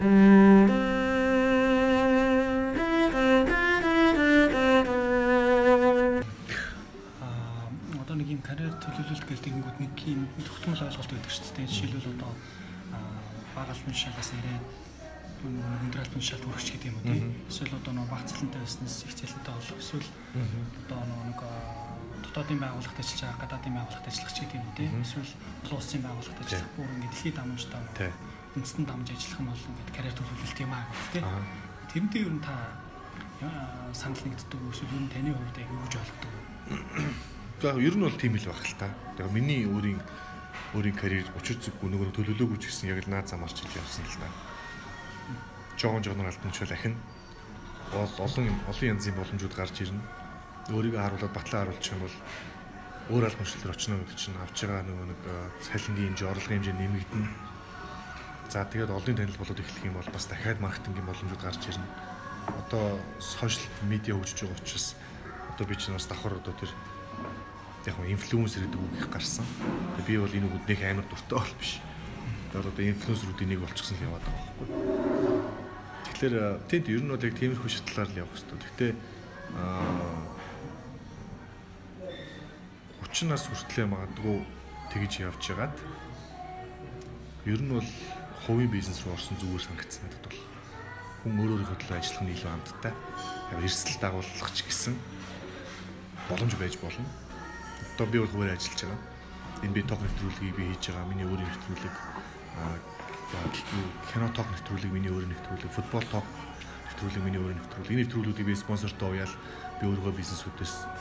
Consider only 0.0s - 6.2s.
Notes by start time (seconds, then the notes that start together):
0.00 G3
0.68 C4
2.77 E4
3.12 C4
3.49 F4
3.82 E4
4.15 D4
4.52 C4
4.85 B3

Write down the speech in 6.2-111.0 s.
Аа одоо нэг юм карьер төлөвлөлт гэл тэгэнгүүт нэг юм тогтмол ойлголт байдаг шүү дээ. Жишээлбэл одоо баг албан шалгаас ирээд өндөр албан шалт хүрч гэдэг юм уу тийм. Эсвэл одоо нэг баг цалинтай байснаас их цалинтай болох эсвэл одоо нэг дотоодын байгууллагт ажиллаж байгаа гадаадын байгууллагт ажиллах ч гэдэг юм тийм. Эсвэл олон улсын байгууллагт ажиллах бүр ингээд дэлхийд дамжтай үндэстэн дамж ажиллах нь бол ингээд карьер төлөвлөлт юм аа гэх тийм. Тэрнтэй ер нь та санал нэгддэг эсвэл ер нь таны хувьд яг юу гэж ойлгодог вэ? За ер нь бол тийм л байх л та. Тэгээ миний өөрийн өөрийн карьер учир зүггүй нөгөө төлөвлөөгүй ч гэсэн яг л наад замаарч ил явсан л та. Жон жонор альбомчул ахин бол олон олон янзын боломжууд гарч ирнэ өөрийгөө харуулад батлаа харуулчих юм бол өөр албан шилдэр очно гэдэг чинь авч байгаа нөгөө нэг цалингийн хэмжээ, орлогын хэмжээ нэмэгдэнэ. За тэгээд олонний танил болоод эхлэх юм бол бас дахиад маркетингийн боломжууд гарч ирнэ. Одоо сошиал медиа хөгжиж байгаа учраас одоо би чинь бас давхар одоо тэр яг нь инфлюенсер гэдэг үг их гарсан. Би бол энэ үгнийх амар дуртай бол биш. Тэгээд одоо инфлюенсерүүдийн нэг болчихсон л яваад байгаа байхгүй. Тэгэхээр тэнд ер нь бол яг тиймэрхүү шатлаар л явах хэрэгтэй. Гэхдээ аа 30 нас хүртлээр магадгүй тэгж явж байгаад ер нь бол хувийн бизнес руу орсон зүгээр санагдсан надад бол хүн өөрөөрийнхөө төлөө ажиллах нь илүү амттай. Эрсдэл дагуулах ч гэсэн боломж байж болно. Одоо би бол хуваар ажиллаж байгаа. Энэ би ток нэвтрүүлгийг би хийж байгаа. Миний өөрийн нэвтрүүлэг кино ток нэвтрүүлэг миний өөрийн нэвтрүүлэг, футбол ток нэвтрүүлэг миний өөрийн нэвтрүүлэг. Энэ нэвтрүүлгүүдийг би спонсортой уяал би өөрийнхөө бизнесүүдээс